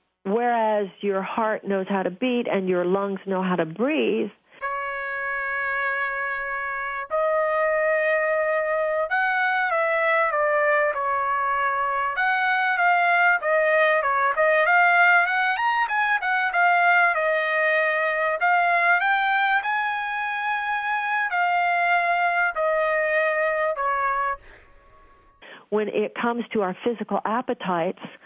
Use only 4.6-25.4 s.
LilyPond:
\new Staff \with { instrumentName = "trumpet" } { \time 4/4 \tempo 4 = 97 cis''1 | dis''2.~ dis''16 fis''8.~ | fis''16 e''4 d''4 cis''4.~ cis''16~ | cis''16 fis''4 f''4 dis''4 cis''8 dis''16~ |
dis''16 f''4 fis''8 ais''8 gis''8 fis''8 f''8.~ | f''16 dis''2 f''4 g''8.~ | g''16 gis''2~ gis''8. f''4~ | f''4 dis''2 cis''4 | }